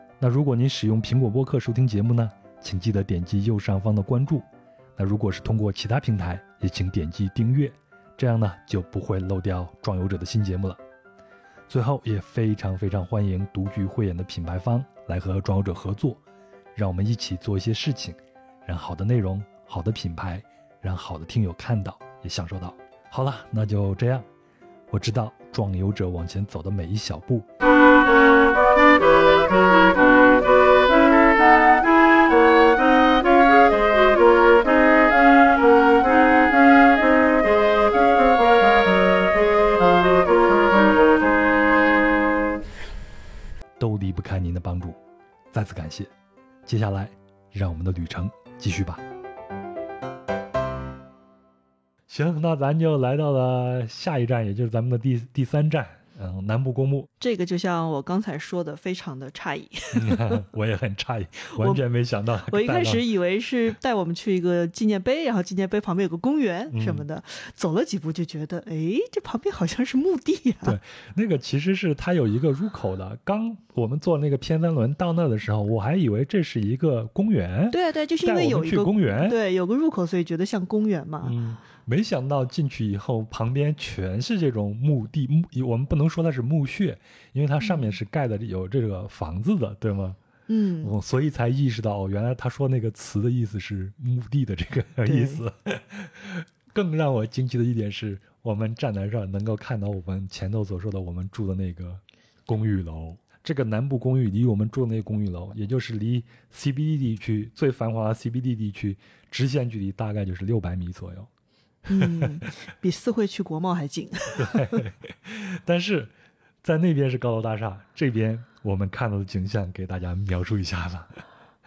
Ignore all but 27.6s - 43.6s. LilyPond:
<<
  \new Staff \with { instrumentName = "flute" } { \time 4/4 \tempo 4 = 128 b'4 cis''4 d''4 cis''8 d''16 e''16 | cis''4 b'4 d''4 e''4 | fis''4 gis''4 fis''2 | f''4 dis''4 cis''4 dis''4 |
f''4 fis''2 f''4 | dis''2 f''2 | dis''2 f''8 dis''8 cis''4~ | cis''4 c''2. | }
  \new Staff \with { instrumentName = "oboe" } { \time 4/4 fis'2~ fis'8 d''8 b'4 | ais'4 fis'4 b'4. a'8~ | a'4 gis'4 cis''4 dis''4 | cis''4 c''4 ais'4 gis'4~ |
gis'4 ais'4 gis'2~ | gis'4 c''4 cis''2~ | cis''4. c''4. ais'4~ | ais'4 gis'2. | }
  \new Staff \with { instrumentName = "clarinet" } { \time 4/4 d'4 cis'4 b8 d'8 g'4 | fis'8 e'8 d'4 fis'4 e'4 | b4 e'2 dis'4 | f'8 gis'4 fis'8 f'4 dis'4 |
cis'2 dis'4 cis'4 | dis'4 gis'2 ais'4~ | ais'4 gis'4. fis'8 f'4 | dis'1 | }
  \new Staff \with { instrumentName = "bassoon" } { \time 4/4 b4 ais4 b4 e4 | fis4 b,4 b4 cis'4 | dis'4 e'4 ais4 c'4 | cis'4 gis4 ais4 c'4 |
cis'4 ais4 c'4 cis'4 | c'4 gis4 cis'8 c'8 ais8 gis8 | fis4 gis4 f4 ais8 gis8 | g8 dis8 gis2. | }
>>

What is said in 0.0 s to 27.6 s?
那如果您使用苹果播客收听节目呢，请记得点击右上方的关注。那如果是通过其他平台，也请点击订阅。这样呢，就不会漏掉壮游者的新节目了。最后也非常非常欢迎独具慧眼的品牌方来和壮游者合作，让我们一起做一些事情，让好的内容、好的品牌，让好的听友看到也享受到。好了，那就这样。我知道壮游者往前走的每一小步